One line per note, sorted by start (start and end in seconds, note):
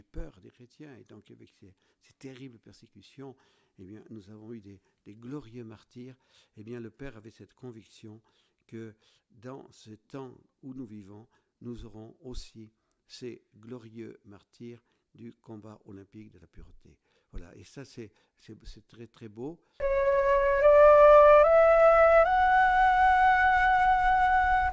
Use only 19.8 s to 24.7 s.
19.80 20.61 C#5
20.61 21.43 D5
21.43 22.24 E5
22.24 24.71 F#5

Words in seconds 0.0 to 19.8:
peur des chrétiens. Et donc, avec ces, ces terribles persécutions, eh bien, nous avons eu des, des glorieux martyrs. Eh bien, le Père avait cette conviction que dans ce temps où nous vivons, nous aurons aussi ces glorieux martyrs du combat olympique de la pureté. Voilà, et ça c'est très très beau